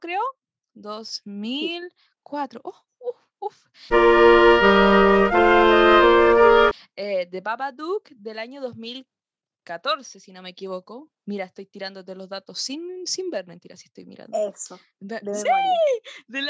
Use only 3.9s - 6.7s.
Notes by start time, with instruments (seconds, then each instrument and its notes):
3.91 bassoon A#3, clarinet F4, oboe A#4, flute D5
4.59 bassoon G3, clarinet G4, flute D#5
5.29 bassoon A3, clarinet F4, oboe C5, flute F5
5.69 flute D#5
6.00 bassoon A#3, flute D5
6.36 clarinet G#4, oboe A#4